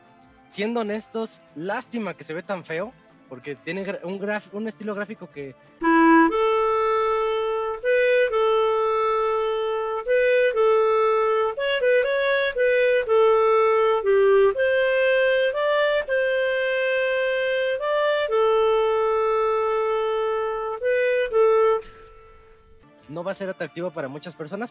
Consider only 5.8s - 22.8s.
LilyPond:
\new Staff \with { instrumentName = "clarinet" } { \time 4/4 \tempo 4 = 120 e'4 a'2. | b'4 a'2.~ | a'8 b'4 a'2 cis''8 | b'8 cis''4 b'4 a'4.~ |
a'8 g'4 c''2 d''8~ | d''8 c''2.~ c''8 | d''4 a'2.~ | a'2 b'4 a'4 | }